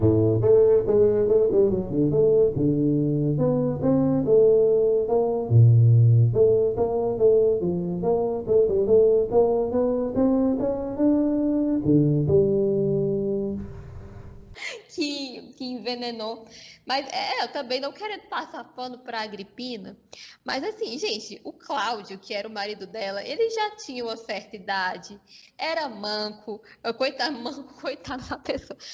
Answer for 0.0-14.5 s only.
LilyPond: \new Staff \with { instrumentName = "tuba" } { \time 4/4 \tempo 4 = 142 a,4 a4 gis4 a8 g8 | fis8 d8 a4 d2 | b4 c'4 a2 | ais4 ais,2 a4 |
ais4 a4 f4 ais4 | a8 g8 a4 ais4 b4 | c'4 cis'4 d'2 | d4 g2. | }